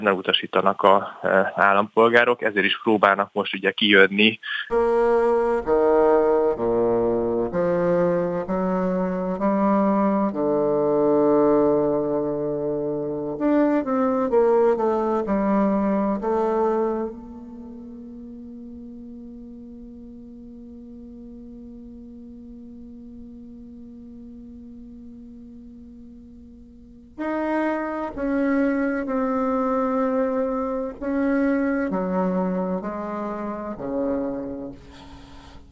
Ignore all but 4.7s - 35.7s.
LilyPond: \new Staff \with { instrumentName = "bassoon" } { \time 4/4 \tempo 4 = 64 ais4 dis4 ais,4 f4 | fis4 g4 d2~ | d4~ d16 d'8 c'8 ais8 a8 g8.~ | g16 a4 ais2~ ais8.~ |
ais1~ | ais1 | dis'4 cis'4 c'2 | cis'4 fis4 gis4 cis4 | }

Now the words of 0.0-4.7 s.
nem utasítanak a állampolgárok, ezért is próbálnak most ugye kijönni